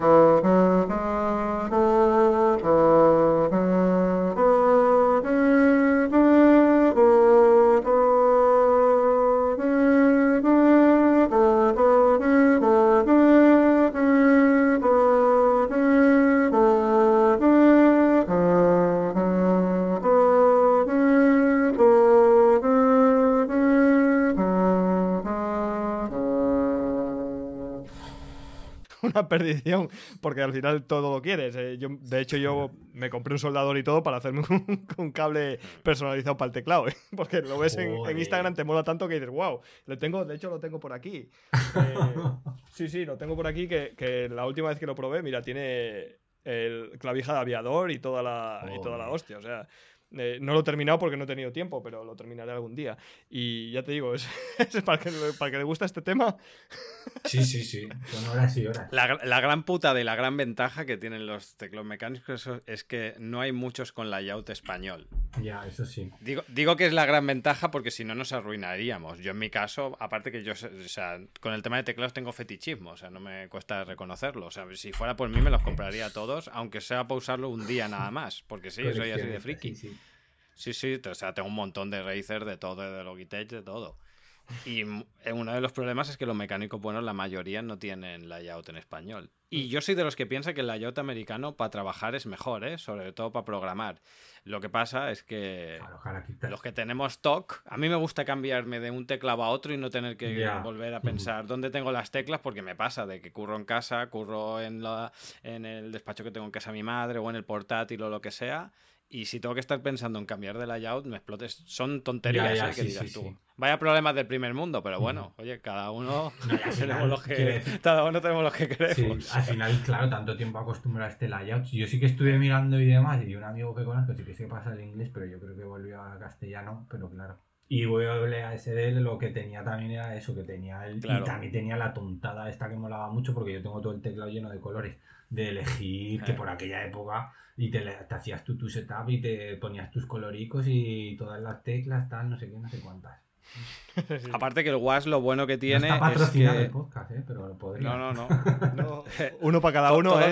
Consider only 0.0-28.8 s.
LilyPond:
\new Staff \with { instrumentName = "bassoon" } { \time 4/4 \tempo 4 = 69 e8 fis8 gis4 a4 e4 | fis4 b4 cis'4 d'4 | ais4 b2 cis'4 | d'4 a8 b8 cis'8 a8 d'4 |
cis'4 b4 cis'4 a4 | d'4 f4 fis4 b4 | cis'4 ais4 c'4 cis'4 | fis4 gis4 cis2 | }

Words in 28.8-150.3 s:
una, perdición porque al final todo lo quieres. Eh, yo, de hecho, yo me compré un soldador y todo para hacerme un, un cable personalizado para el teclado. ¿eh? Porque lo ves en, en, Instagram, te mola tanto que dices, wow, lo tengo, de hecho lo tengo por aquí. sí, sí, lo tengo por aquí que, que, la última vez que lo probé, mira, tiene el clavija de aviador y toda la, oh. y toda la hostia. O sea, eh, no lo he terminado porque no he tenido tiempo, pero lo terminaré algún día. Y ya te digo, es, es para, que, para que le gusta este tema. Sí, sí, sí. Son horas y horas. La, la, gran puta de la gran ventaja que tienen los teclados mecánicos es que no hay muchos con layout español. Ya, eso sí. Digo, digo que es la gran ventaja porque si no nos arruinaríamos. Yo en mi caso, aparte que yo, o sea, con el tema de teclados tengo fetichismo, o sea, no me cuesta reconocerlo. O sea, si fuera por mí me los compraría todos, aunque sea para usarlo un día nada más, porque sí, soy así de friki. Sí, sí. Sí, sí, o sea, tengo un montón de Razer, de todo, de Logitech, de todo. Y uno de los problemas es que los mecánicos buenos, la mayoría no tienen layout en español. Y yo soy de los que piensa que el layout americano para trabajar es mejor, ¿eh? sobre todo para programar. Lo que pasa es que los que tenemos TOC, a mí me gusta cambiarme de un teclado a otro y no tener que yeah. volver a pensar dónde tengo las teclas, porque me pasa de que curro en casa, curro en, la, en el despacho que tengo en casa de mi madre o en el portátil o lo que sea, y si tengo que estar pensando en cambiar de layout, me explotes. Son tonterías, ya, ya, ¿eh? sí, que digas sí, tú. sí. Vaya problemas del primer mundo, pero bueno, oye, cada uno tenemos los que, cada uno tenemos los que queremos. Al final, claro, tanto tiempo acostumbrado a este layout. Yo sí que estuve mirando y demás, y un amigo que conozco sí que se pasa el inglés, pero yo creo que volvió a castellano, pero claro. Y WASD lo que tenía también era eso, que tenía el. Claro. Y también tenía la tontada esta que molaba mucho, porque yo tengo todo el teclado lleno de colores. De elegir que Eh. por aquella época y te, te hacías tú tu setup y te ponías tus coloricos y todas las teclas, tal, no sé qué, no sé cuántas. Sí. Aparte que el WAS lo bueno que No tiene está es el que... podcast, ¿eh? pero lo podría. No, no, no. No, uno para cada uno, todo, ¿eh?